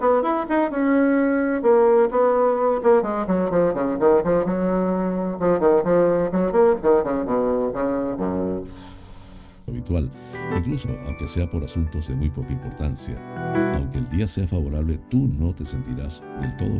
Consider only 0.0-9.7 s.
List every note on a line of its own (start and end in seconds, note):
0.00 0.22 B3
0.22 0.45 E4
0.49 0.70 D#4
0.70 1.62 C#4
1.62 2.09 A#3
2.11 2.81 B3
2.83 3.02 A#3
3.02 3.25 G#3
3.27 3.50 F#3
3.50 3.74 F3
3.74 3.97 C#3
3.99 4.23 D#3
4.24 4.44 F3
4.44 5.38 F#3
5.39 5.59 F3
5.59 5.83 D#3
5.84 6.30 F3
6.32 6.52 F#3
6.52 6.75 A#3
6.82 7.03 D#3
7.03 7.25 C#3
7.25 7.72 B2
7.73 8.17 C#3
8.17 8.64 F#2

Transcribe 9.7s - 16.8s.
habitual, incluso aunque sea por asuntos de muy poca importancia. Aunque el día sea favorable, tú no te sentirás del todo